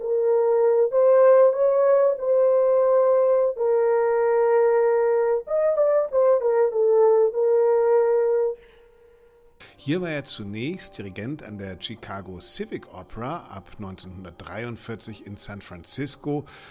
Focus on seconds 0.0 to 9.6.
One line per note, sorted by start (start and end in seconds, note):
0.00 0.91 A#4
0.91 1.53 C5
1.53 2.15 C#5
2.18 3.56 C5
3.56 5.44 A#4
5.47 5.76 D#5
5.76 6.08 D5
6.11 6.41 C5
6.41 6.71 A#4
6.71 7.33 A4
7.33 8.58 A#4